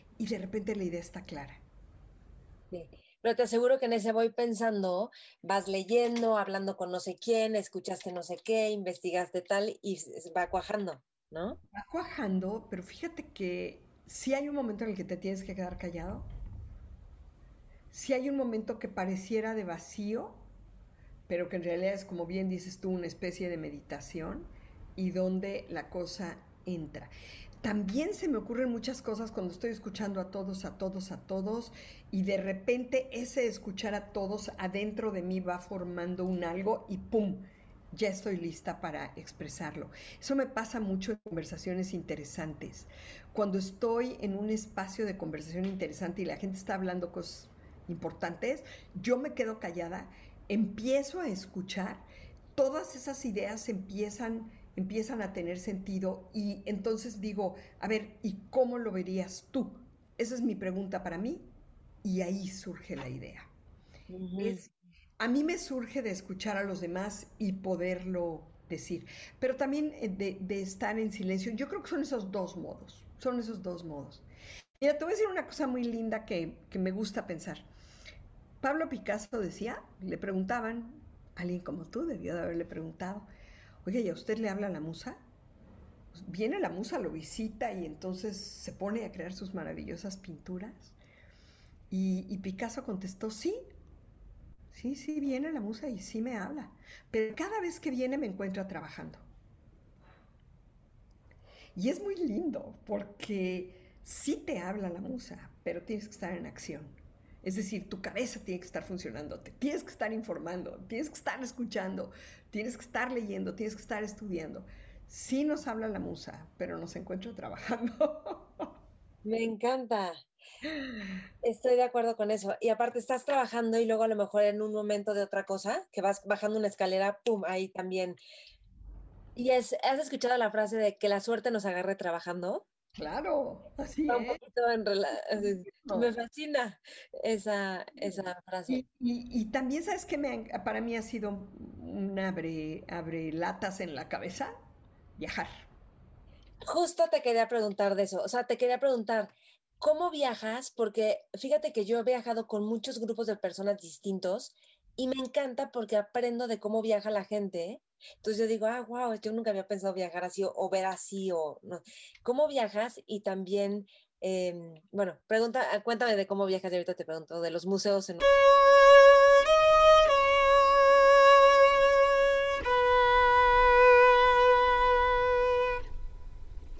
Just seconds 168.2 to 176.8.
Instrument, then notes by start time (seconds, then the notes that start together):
violin
168.20 C#5
169.45 D#5
170.08 C#5
172.64 B4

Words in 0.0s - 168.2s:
y de repente la idea está clara. Sí. Pero te aseguro que en ese voy pensando, vas leyendo, hablando con no sé quién, escuchaste no sé qué, investigaste tal y va cuajando, ¿no? Va cuajando, pero fíjate que si hay un momento en el que te tienes que quedar callado, si hay un momento que pareciera de vacío, pero que en realidad es, como bien dices tú, una especie de meditación y donde la cosa entra. También se me ocurren muchas cosas cuando estoy escuchando a todos, a todos, a todos, y de repente ese escuchar a todos adentro de mí va formando un algo y ¡pum! Ya estoy lista para expresarlo. Eso me pasa mucho en conversaciones interesantes. Cuando estoy en un espacio de conversación interesante y la gente está hablando cosas importantes, yo me quedo callada, empiezo a escuchar, todas esas ideas empiezan, empiezan a tener sentido y entonces digo, a ver, ¿y cómo lo verías tú? Esa es mi pregunta para mí y ahí surge la idea. Es, a mí me surge de escuchar a los demás y poderlo decir, pero también eh, de, de estar en silencio. Yo creo que son esos dos modos, son esos dos modos. Mira, te voy a decir una cosa muy linda que, que me gusta pensar. Pablo Picasso decía, le preguntaban, alguien como tú debió de haberle preguntado, oye, ¿y a usted le habla la musa? Pues viene la musa, lo visita y entonces se pone a crear sus maravillosas pinturas. Y, y Picasso contestó, sí, sí, sí, viene la musa y sí me habla, pero cada vez que viene me encuentra trabajando. Y es muy lindo porque sí te habla la musa, pero tienes que estar en acción. Es decir, tu cabeza tiene que estar funcionando, te tienes que estar informando, tienes que estar escuchando, tienes que estar leyendo, tienes que estar estudiando. Sí nos habla la musa, pero nos encuentra trabajando. Me encanta. Estoy de acuerdo con eso. Y aparte estás trabajando y luego a lo mejor en un momento de otra cosa, que vas bajando una escalera, pum, ahí también ¿Y es, has escuchado la frase de que la suerte nos agarre trabajando? Claro, así Un es. poquito en rela- Me fascina esa, esa frase. Y, y- y también, ¿sabes? Me, han- para mí ha sido un abre, abre latas en la cabeza, viajar. Justo te quería preguntar de eso, o sea, te quería preguntar, ¿cómo viajas? Porque fíjate que yo he viajado con muchos grupos de personas distintos y me encanta porque aprendo de cómo viaja la gente. Entonces yo digo, ah, wow, yo nunca había pensado viajar así o, o ver así o no. ¿Cómo viajas? Y también, em, bueno, pregunta, cuéntame de cómo viajas y ahorita te pregunto de los museos en